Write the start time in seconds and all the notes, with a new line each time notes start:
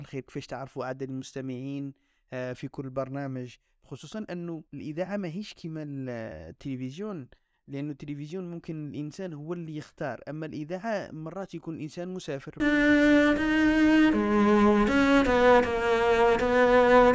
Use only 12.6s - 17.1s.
12.60 D4
13.37 D#4
14.13 G#3
14.88 C#4
15.25 B3
15.63 A#3
16.39 B3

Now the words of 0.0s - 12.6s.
الخير؟ كيفاش تعرفوا عدد المستمعين آه، في كل برنامج؟ خصوصا أنه الإذاعة ما هيش كما ال- التلفزيون. لأنه التلفزيون ممكن الإنسان هو اللي يختار. أما الإذاعة مرات يكون الإنسان مسافر